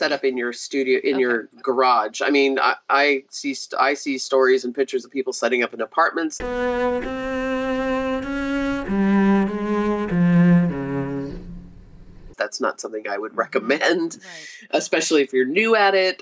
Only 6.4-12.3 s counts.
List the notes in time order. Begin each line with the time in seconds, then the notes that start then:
6.40 B3
7.04 C4
8.23 C#4
8.87 G3
9.47 G#3
10.10 F3
10.69 C#3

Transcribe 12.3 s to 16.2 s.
That's not something I would mm-hmm. recommend, right. especially if you're new at it.